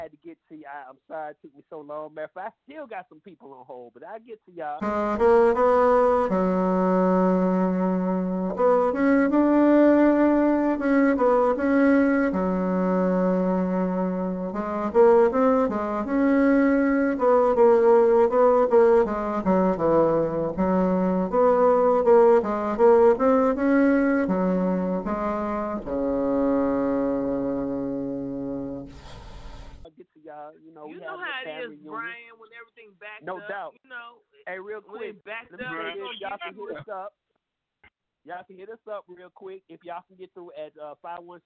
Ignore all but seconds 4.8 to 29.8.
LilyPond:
\new Staff \with { instrumentName = "bassoon" } { \time 4/4 \tempo 4 = 80 gis8 ais8 b4 fis2~ | fis4 b8 cis'8 d'2 | cis'8 b8 cis'4 fis2~ | fis4 gis8 ais8 c'8 gis8 cis'4~ |
cis'8 b8 ais4 b8 ais8 gis8 fis8 | e4 fis4 b4 ais8 gis8 | ais8 c'8 cis'4 fis4 gis4 | cis1 | }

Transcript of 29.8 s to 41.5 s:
I'll get to y'all. You know, you we know have how it is, reunion. Brian, when everything backed No up. doubt. You know, Hey, real quick, it backed let me up, this. Y'all can hit us up. Y'all can hit us up real quick. If y'all can get through at uh,